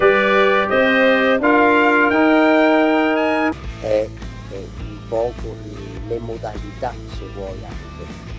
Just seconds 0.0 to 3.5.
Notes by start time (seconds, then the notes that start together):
0.00 G3 G4 B4 D5
0.69 C4 C5 D#5
1.39 D4 F4 A#4 F5
2.10 D#4 G5
3.16 G#5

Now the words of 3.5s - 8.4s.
è un po' le modalità, se vuoi, anche